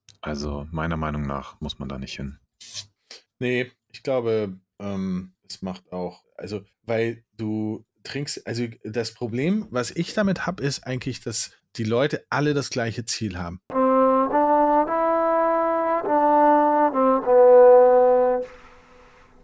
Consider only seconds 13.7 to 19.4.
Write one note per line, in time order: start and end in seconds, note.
13.70 14.29 C4
14.31 14.87 D4
14.87 16.04 E4
16.05 16.92 D4
16.92 17.21 C4
17.25 18.42 B3